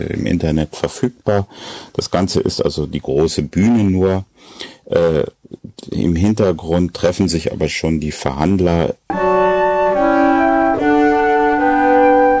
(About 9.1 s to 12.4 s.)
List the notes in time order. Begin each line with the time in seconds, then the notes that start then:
9.10 F#3 F#4 D5 A5
9.92 C#4 E4 G5
10.37 E5
10.77 D4 A4 F#5
11.58 B3 B4 G5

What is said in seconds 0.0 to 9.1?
Äh, im Internet verfügbar. Das Ganze ist also die große Bühne nur. Äh, Im Hintergrund treffen sich aber schon die Verhandler